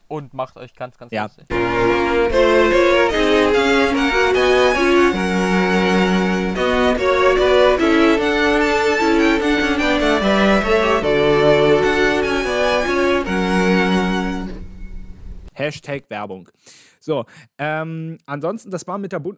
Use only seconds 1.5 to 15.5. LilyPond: <<
  \new Staff \with { instrumentName = "violin" } { \time 4/4 \tempo 4 = 148 ais'2 c''4 cis''4 | dis''4 f''4 fis''4 gis''4~ | gis''8 fis''2.~ fis''8~ | fis''8 dis''4 cis''4 d''4 e''8~ |
e''8 fis''4 a''4. g''8 fis''8~ | fis''8 g''8 fis''8 e''2 d''8~ | d''4. fis''4 gis''4.~ | gis''4 fis''2. | }
  \new Staff \with { instrumentName = "violin" } { \time 4/4 f'2 c''4. ais'8 | gis'2 ais'4 dis''4 | cis''4 ais'2.~ | ais'8 fis'4 cis''4 b'4 a'8~ |
a'1~ | a'8 d''2 cis''4 a'8~ | a'2. d''4 | cis''4 ais'2. | }
  \new Staff \with { instrumentName = "viola" } { \time 4/4 cis'2 f'2 | dis'4 cis'4. fis'4. | f'4 cis'2.~ | cis'8 b4 fis'2 e'8~ |
e'8 d'2 e'4 d'8~ | d'4. b'4 a'8 g'8 fis'8~ | fis'1 | f'4 cis'2. | }
  \new Staff \with { instrumentName = "cello" } { \time 4/4 ais,4 ais4 a4 ais4 | c'4 cis'4 ais4 b4 | cis'4 fis2.~ | fis8 b4 ais4 b4 cis'8~ |
cis'8 d'2 cis'4 d'8 | cis'8 b8 a8 g4 a4 d8~ | d4. d'4 cis'8 b4 | cis'4 fis2. | }
>>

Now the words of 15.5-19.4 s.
Hashtag Werbung. So, ähm, ansonsten, das, war mit der